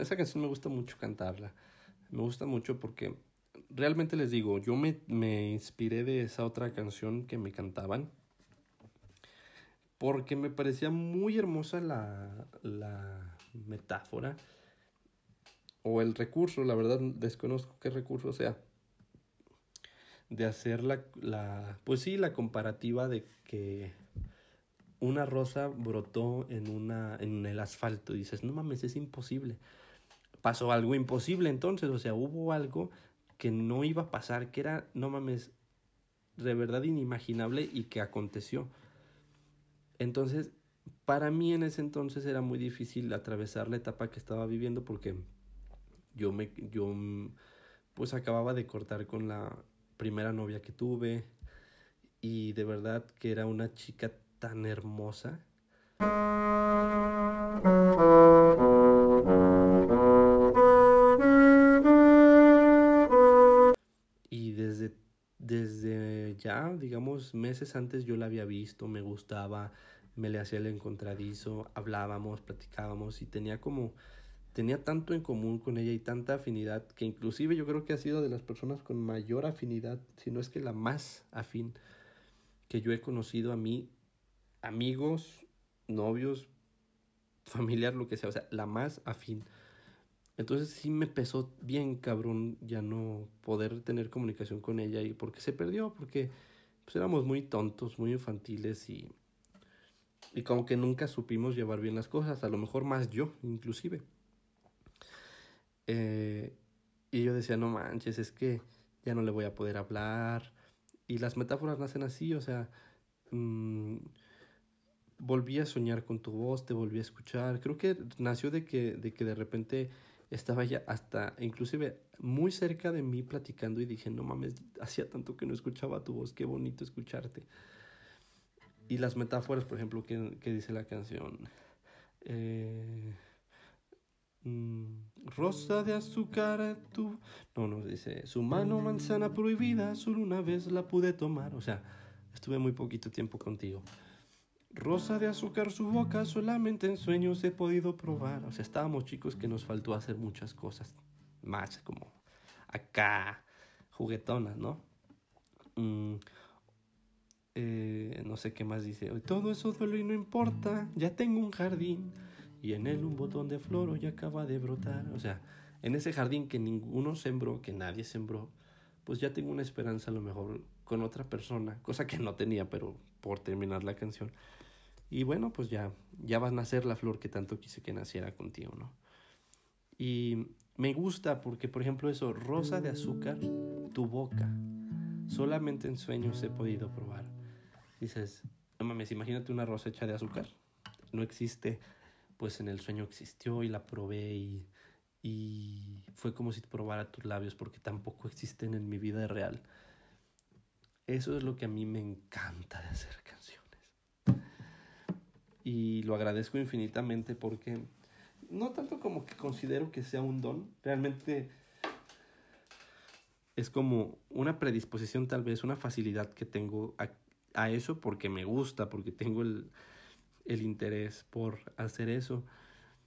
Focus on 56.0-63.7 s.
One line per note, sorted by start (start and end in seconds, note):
56.00 57.60 G#3
57.63 57.95 F#3
57.95 58.56 E3
58.56 59.20 B2
59.24 59.87 F#2
59.87 60.52 B2
60.53 61.17 B3
61.17 61.82 C#4
61.82 63.09 D4
63.09 63.73 B3